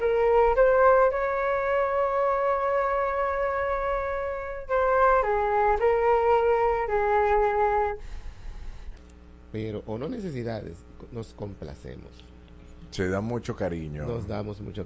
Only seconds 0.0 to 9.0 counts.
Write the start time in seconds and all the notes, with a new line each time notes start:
0.00 A#4
0.56 C5
1.11 C#5
4.68 C5
5.22 G#4
5.79 A#4
6.87 G#4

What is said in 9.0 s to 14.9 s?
Pero, o no necesidades, nos complacemos. Se da mucho cariño. Nos damos mucho